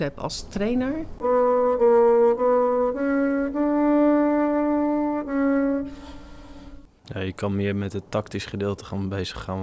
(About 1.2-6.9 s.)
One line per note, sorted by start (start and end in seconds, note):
1.20 1.78 B3
1.78 2.36 A#3
2.36 2.93 B3
2.93 3.51 C#4
3.52 5.25 D4
5.25 5.83 C#4